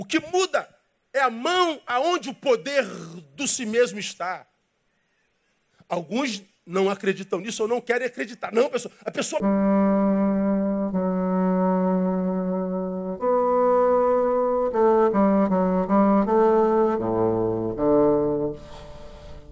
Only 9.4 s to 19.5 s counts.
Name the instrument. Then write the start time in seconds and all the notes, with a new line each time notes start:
bassoon
9.40 G3
10.92 F#3
13.19 B3
14.72 A3
15.12 G3
15.49 F#3
15.87 G3
16.25 A3
16.98 A2
17.76 D3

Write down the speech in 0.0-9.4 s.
que muda é a mão aonde o poder do si mesmo está. Alguns não acreditam nisso ou não querem acreditar. Não, pessoal, a pessoa